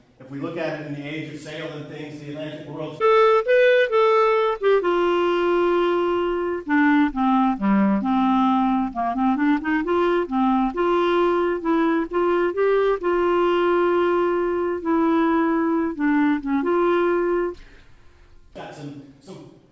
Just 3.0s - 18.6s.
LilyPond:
\new Staff \with { instrumentName = "clarinet" } { \time 4/4 \tempo 4 = 132 a'4 b'4 a'4. g'8 | f'1 | d'4 c'4 g4 c'4~ | c'4 ais8 c'8 d'8 dis'8 f'4 |
c'4 f'2 e'4 | f'4 g'4 f'2~ | f'2 e'2~ | e'8 d'4 cis'8 f'2 | }